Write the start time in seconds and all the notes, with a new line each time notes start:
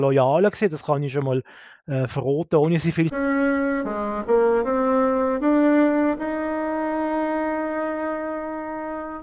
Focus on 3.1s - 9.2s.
3.11 C#4
3.84 G#3
4.27 A#3
4.64 C4
5.40 D4
6.18 D#4